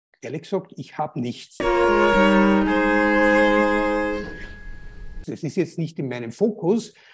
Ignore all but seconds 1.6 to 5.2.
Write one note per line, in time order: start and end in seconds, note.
1.60 1.87 A#3
1.60 2.12 F4
1.60 2.65 A#4
1.60 2.64 C#5
1.87 2.13 G#3
2.12 2.66 G3
2.12 4.21 D#4
2.65 4.23 G#3
2.65 4.22 G#4
2.65 4.24 C5